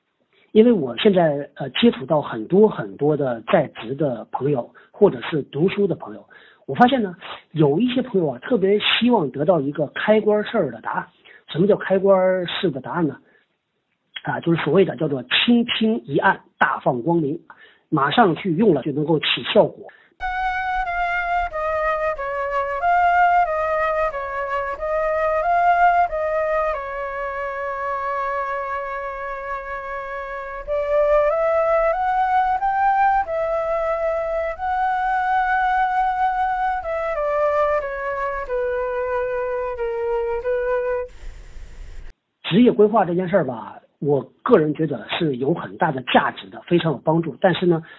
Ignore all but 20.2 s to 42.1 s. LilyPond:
\new Staff \with { instrumentName = "flute" } { \time 4/4 \tempo 4 = 92 fis''4 f''4 dis''4 cis''4 | f''4 dis''4 cis''4 dis''4 | f''4 dis''4 cis''2~ | cis''1 |
d''4 e''4 fis''4 g''4 | e''2 fis''2~ | fis''4. e''8 d''4 cis''4 | b'2 ais'4 b'4 | }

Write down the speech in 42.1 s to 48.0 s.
职业规划这件事儿吧，我个人觉得是有很大的价值的，非常有帮助。但是呢，